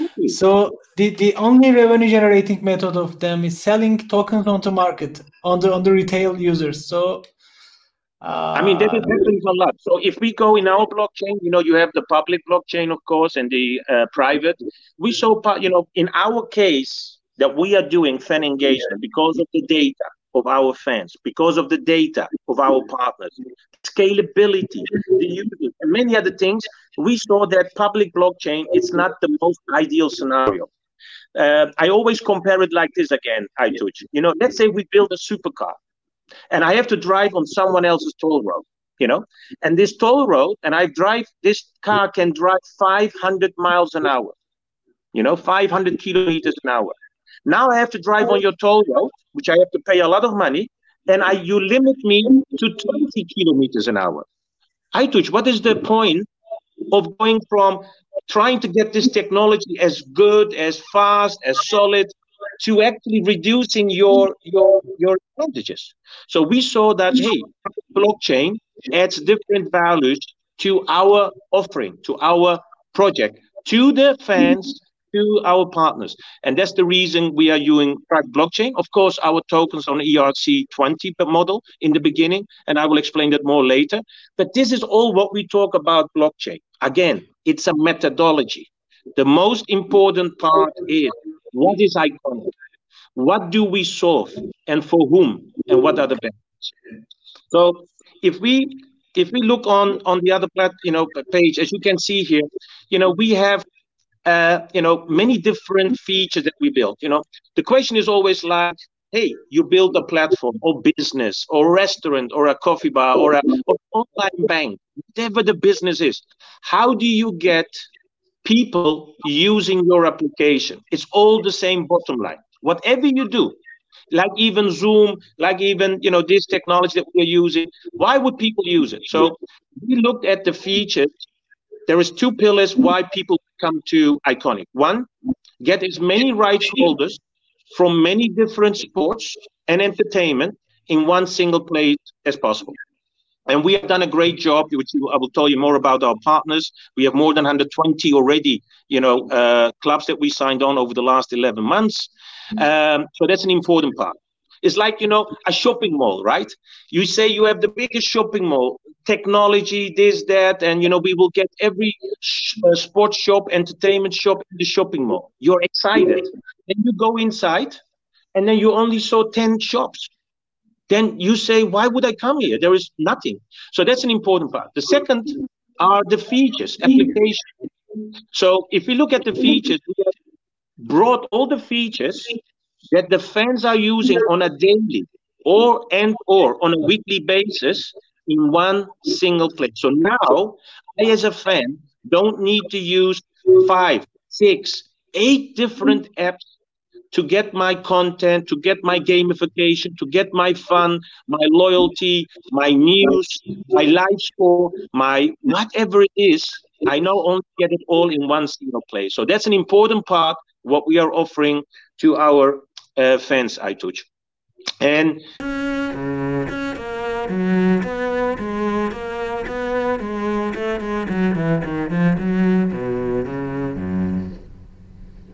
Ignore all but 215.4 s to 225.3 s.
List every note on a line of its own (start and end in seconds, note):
215.40 215.94 C#4
215.94 216.48 C#3
216.49 216.76 C#4
216.76 217.28 A#3
217.28 217.82 F#3
217.83 218.37 B3
218.38 218.91 G#3
218.91 219.45 A#3
219.46 219.99 B3
219.99 220.53 G#3
220.54 220.80 A3
220.80 221.07 G#3
221.09 221.35 F#3
221.35 221.62 E3
221.64 221.90 D#3
221.90 222.17 F3
222.18 222.72 F#3
222.72 223.25 B2
223.25 223.76 C#3
223.76 224.30 F#2